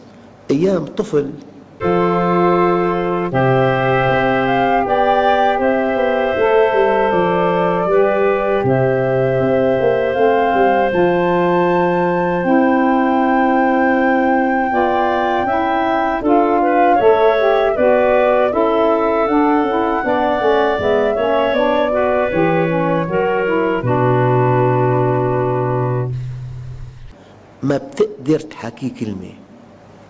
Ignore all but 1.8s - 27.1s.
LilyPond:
<<
  \new Staff \with { instrumentName = "flute" } { \time 4/4 \tempo 4 = 79 c''2 e''4. f''8 | g''4 e''2 d''4~ | d''4 e''2 f''4 | a''2 g''2~ |
g''2. f''4 | e''4 d''4 e''4 fis''4~ | fis''4 e''4 d''4 cis''4~ | cis''4 b'2. | }
  \new Staff \with { instrumentName = "clarinet" } { \time 4/4 a'2 c''2 | d''4 c''2. | b'4 c''2.~ | c''1~ |
c''4 d''4 e''4 a'8 b'8 | cis''4 b'4 a'2 | d''4. cis''4 b'4. | ais'4 fis'2. | }
  \new Staff \with { instrumentName = "saxophone" } { \time 4/4 f'2 g'2~ | g'2 a'2 | g'2. c'4 | f'2 e'2~ |
e'4 f'4 e'4 f'4 | a'8 g'8 fis'4 e'4 d'8 e'8 | d'8 cis'8 b8 cis'8 d'8 fis'8 g'8 cis'8 | fis'8 e'8 d'2. | }
  \new Staff \with { instrumentName = "tuba" } { \time 4/4 f2 c4 c'4 | b4 c'8 b8 a8 g8 f4 | g4 c4 c'8 ais8 a8 g8 | f2 c'2~ |
c'4 b4 cis'4 d'4 | a4 b4 cis'4 d'8 cis'8 | b8 a8 gis8 ais8 b4 e4 | fis4 b,2. | }
>>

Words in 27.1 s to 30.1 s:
ما بتقدر تحكي كلمة.